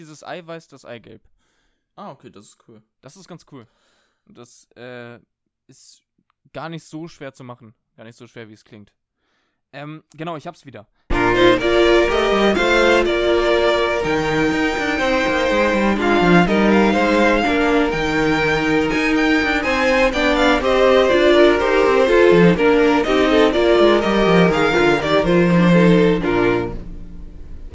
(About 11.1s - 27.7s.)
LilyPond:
<<
  \new Staff \with { instrumentName = "violin" } { \time 4/4 \tempo 4 = 123 ais'8 c''8 d''4 dis''4 f''4 | d''2 g''2~ | g''2 f''4 dis''8 f''8~ | f''2 g''2 |
gis''8 g''4 gis''4 g''8 f''8 dis''8~ | dis''8 d''4 c''2 ais'8~ | ais'8 dis''4 d''4 dis''4 f''8~ | f''8 d''8 c''2 ais'4 | }
  \new Staff \with { instrumentName = "violin" } { \time 4/4 f'4 ais'2 c''4 | ais'1 | c''2 f'4 ais'4 | c''4 ais'2.~ |
ais'4. c''4 d''4 c''8~ | c''4 ais'4. a'4 ais'8~ | ais'8 g'8 a'8 ais'2~ ais'8~ | ais'2 a'4 f'4 | }
  \new Staff \with { instrumentName = "viola" } { \time 4/4 d'8 dis'8 f'4 g'4 f'4~ | f'2 dis'2~ | dis'2 d'4 dis'4~ | dis'4 d'4 dis'2~ |
dis'2~ dis'8 d'4 g'8~ | g'8 f'4 g'4 f'8. dis'16 d'8~ | d'8 dis'4 f'4 g'4 gis'8 | f'8 g'8 f'8 dis'16 d'16 dis'4 d'4 | }
  \new Staff \with { instrumentName = "cello" } { \time 4/4 ais,4 ais4 a8 g8 a4 | ais2 dis4 dis'8 d'8 | c'8 ais8 gis8 g8 gis8 f8 g4 | gis4 ais4 dis2 |
dis'4 d'8 c'4 b4 c'8~ | c'8 d'4 dis'8 c'8 f'8 f8 ais8~ | ais8 c'4 ais8 gis8 g8 f8 dis8 | d8 dis8 f2 ais,4 | }
>>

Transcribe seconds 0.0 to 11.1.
dieses Eiweiß das Eigelb. Ah, okay, das ist cool. Das ist ganz cool. Und das äh, ist gar nicht so schwer zu machen. Gar nicht so schwer, wie es klingt. Ähm, genau, ich hab's wieder.